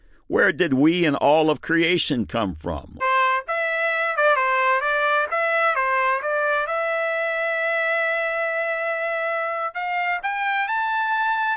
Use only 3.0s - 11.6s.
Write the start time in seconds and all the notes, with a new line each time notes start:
3.00 C5
3.47 E5
4.16 D5
4.36 C5
4.80 D5
5.30 E5
5.75 C5
6.22 D5
6.66 E5
9.74 F5
10.22 G5
10.68 A5